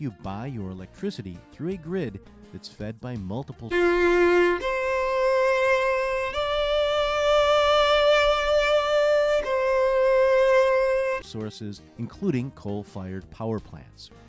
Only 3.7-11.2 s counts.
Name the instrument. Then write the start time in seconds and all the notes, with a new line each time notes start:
violin
3.70 F4
4.60 C5
6.33 D5
9.44 C5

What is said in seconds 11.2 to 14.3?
sources, including coal fired power plants.